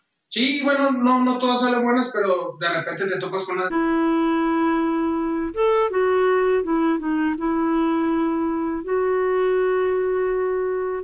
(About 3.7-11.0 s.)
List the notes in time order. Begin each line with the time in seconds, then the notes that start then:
3.70 E4
5.54 A4
5.90 F#4
6.63 E4
6.98 D#4
7.37 E4
8.84 F#4